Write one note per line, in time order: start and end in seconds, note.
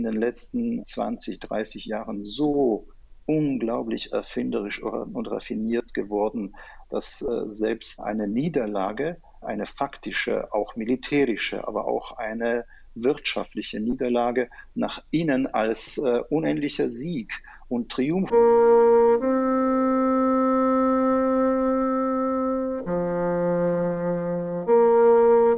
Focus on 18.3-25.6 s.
18.30 19.19 A#3
19.19 22.82 C4
22.85 24.66 F3
24.66 25.56 A#3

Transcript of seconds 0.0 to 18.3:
den letzten 20, 30 Jahren so unglaublich erfinderisch und raffiniert geworden, dass äh, selbst eine Niederlage, eine faktische, auch militärische, aber auch eine wirtschaftliche Niederlage nach innen als äh, unendlicher Sieg und Triumph